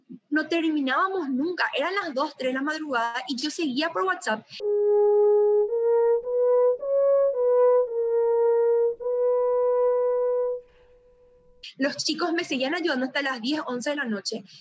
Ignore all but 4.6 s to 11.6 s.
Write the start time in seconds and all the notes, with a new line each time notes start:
4.60 G#4
5.68 A#4
6.23 B4
6.79 C#5
7.33 B4
7.87 A#4
8.99 B4